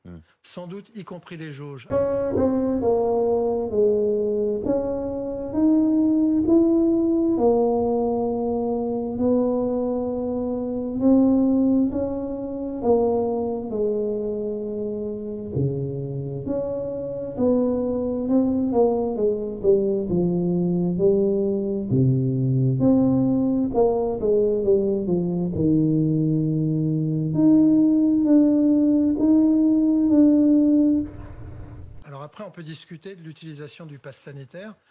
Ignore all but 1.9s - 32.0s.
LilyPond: \new Staff \with { instrumentName = "tuba" } { \time 4/4 \tempo 4 = 66 cis'8 c'8 ais4 gis4 cis'4 | dis'4 e'4 ais2 | b2 c'4 cis'4 | ais4 gis2 cis4 |
cis'4 b4 c'8 ais8 gis8 g8 | f4 g4 c4 c'4 | ais8 gis8 g8 f8 dis2 | dis'4 d'4 dis'4 d'4 | }